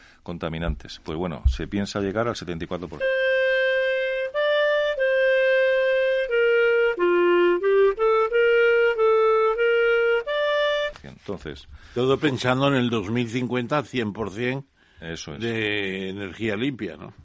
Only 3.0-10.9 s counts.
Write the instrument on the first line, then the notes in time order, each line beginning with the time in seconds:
clarinet
3.00 C5
4.33 D5
4.97 C5
6.29 A#4
6.97 F4
7.60 G4
7.97 A4
8.30 A#4
8.96 A4
9.56 A#4
10.25 D5